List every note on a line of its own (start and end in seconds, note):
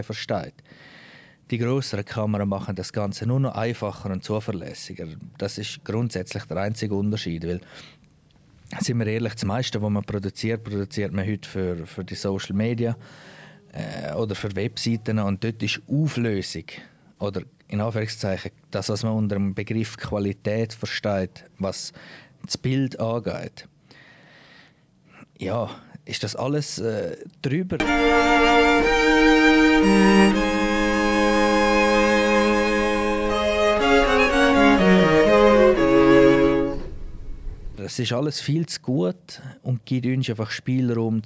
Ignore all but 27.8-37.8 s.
27.80 28.79 A#3
27.80 28.83 D4
27.80 30.31 A#4
27.87 28.82 F5
28.82 29.82 D#4
28.82 33.30 D#4
28.82 29.81 G5
29.82 30.31 G3
29.82 30.32 A#5
30.32 33.79 G#3
30.32 33.79 C5
30.32 33.29 G#5
33.29 34.29 G#4
33.29 33.78 D#5
33.79 34.04 C#4
33.79 35.26 C#5
33.79 34.06 F5
34.05 34.29 C4
34.05 34.18 F#5
34.18 34.30 G#5
34.29 34.54 A#3
34.29 34.80 C#4
34.29 34.54 F#5
34.54 34.79 G#3
34.54 34.77 F5
34.77 35.02 F#3
34.77 35.27 A#4
34.77 35.75 D#5
35.02 35.24 D#3
35.24 35.73 G#3
35.24 35.52 G#4
35.24 35.75 C5
35.55 35.76 F#4
35.75 36.78 C#3
35.75 36.75 E4
35.75 36.74 G#4
35.75 36.74 C#5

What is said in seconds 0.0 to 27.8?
versteht. Die größeren Kameras machen das Ganze nur noch einfacher und zuverlässiger. Das ist grundsätzlich der einzige Unterschied, weil sind wir ehrlich, das meiste, was man produziert, produziert man heute für, für die Social Media äh, oder für Webseiten und dort ist Auflösung oder in Anführungszeichen das, was man unter dem Begriff Qualität versteht, was das Bild angeht, ja, ist das alles äh, drüber.